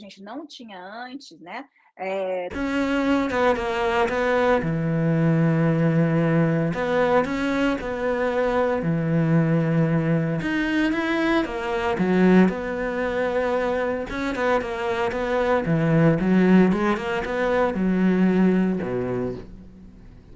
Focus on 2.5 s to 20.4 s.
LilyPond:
\new Staff \with { instrumentName = "cello" } { \time 4/4 \tempo 4 = 114 cis'4. b8 ais4 b4 | e1 | b4 cis'4 b2 | e2. dis'4 |
e'4 ais4 fis4 b4~ | b2 cis'8 b8 ais4 | b4 e4 fis4 gis8 ais8 | b4 fis2 b,4 | }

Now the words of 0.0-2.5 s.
gente não tinha antes, né, é,